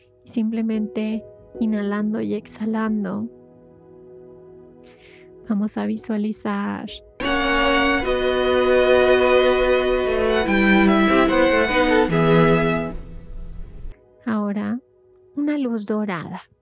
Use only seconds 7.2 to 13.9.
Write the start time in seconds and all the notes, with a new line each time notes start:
7.20 A#3 C#4 C#5 F#5
8.00 B3 F#4 B4 D#5
10.05 A3
10.28 F#5
10.43 G3 E4 G5
10.87 E5
11.08 C4 G4
11.27 B3 C5 F#5
11.50 A3
11.67 B3 D#4 B4
11.89 A4
12.08 E3 B3 G#4 E5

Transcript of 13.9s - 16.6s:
ahora una luz dorada.